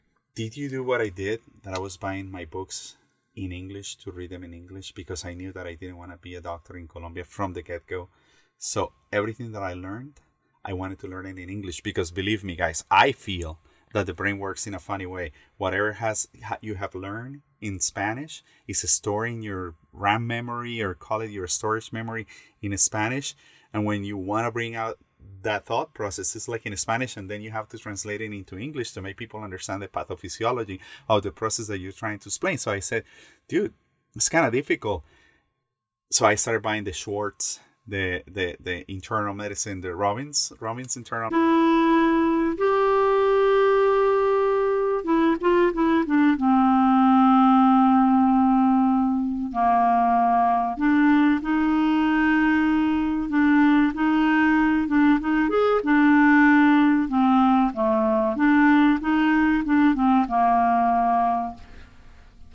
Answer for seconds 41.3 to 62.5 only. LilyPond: \new Staff \with { instrumentName = "clarinet" } { \time 4/4 \tempo 4 = 95 e'2 g'2~ | g'2 e'8 f'8 e'8 d'8 | c'1~ | c'4 ais2 d'4 |
dis'2. d'4 | dis'4. d'8 dis'8 gis'8 d'4~ | d'4 c'4 a4 d'4 | dis'4 d'8 c'8 ais2 | }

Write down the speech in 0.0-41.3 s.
Did you do what I did? That I was buying my books in English to read them in English because I knew that I didn't want to be a doctor in Colombia from the get go. So everything that I learned, I wanted to learn it in English because believe me, guys, I feel that the brain works in a funny way. Whatever has you have learned in Spanish is stored in your RAM memory or call it your storage memory in Spanish. And when you want to bring out that thought process is like in Spanish, and then you have to translate it into English to make people understand the pathophysiology of the process that you're trying to explain. So I said, dude, it's kind of difficult. So I started buying the Schwartz, the the the internal medicine, the Robbins Robbins internal